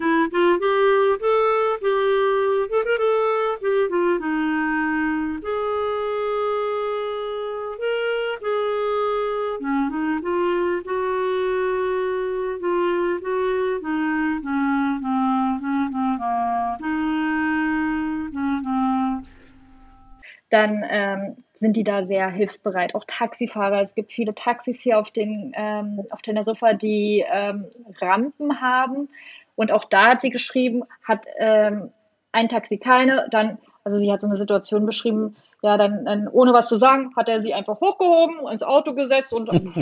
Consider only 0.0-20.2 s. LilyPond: \new Staff \with { instrumentName = "clarinet" } { \time 4/4 \tempo 4 = 100 e'8 f'8 g'4 a'4 g'4~ | g'8 a'16 ais'16 a'4 g'8 f'8 dis'4~ | dis'4 gis'2.~ | gis'4 ais'4 gis'2 |
cis'8 dis'8 f'4 fis'2~ | fis'4 f'4 fis'4 dis'4 | cis'4 c'4 cis'8 c'8 ais4 | dis'2~ dis'8 cis'8 c'4 | }